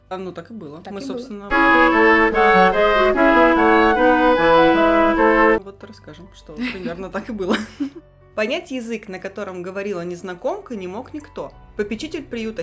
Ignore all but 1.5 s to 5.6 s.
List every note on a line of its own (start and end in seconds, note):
1.50 1.70 C#4
1.50 2.32 E4
1.50 1.90 G#4
1.50 2.31 C#5
1.70 1.91 B3
1.90 2.31 A3
1.90 2.31 A4
2.31 2.51 G#3
2.31 2.73 A4
2.31 2.71 C#5
2.31 2.73 F#5
2.53 2.73 F#3
2.71 3.14 G#3
2.71 2.93 G#4
2.71 3.12 C5
2.71 3.13 D#5
2.95 3.14 F#4
3.14 3.32 C#4
3.14 3.94 E4
3.14 3.55 G#4
3.14 3.55 E5
3.32 3.53 B3
3.55 3.96 A3
3.55 3.95 C#5
3.55 4.34 F#5
3.94 4.36 B3
3.94 4.35 D#4
3.94 5.16 B4
4.34 4.73 E3
4.34 5.58 E4
4.34 4.54 G#5
4.55 4.74 F#5
4.73 5.14 G#3
4.73 5.15 E5
5.16 5.58 A3
5.16 5.57 A4
5.16 5.57 C5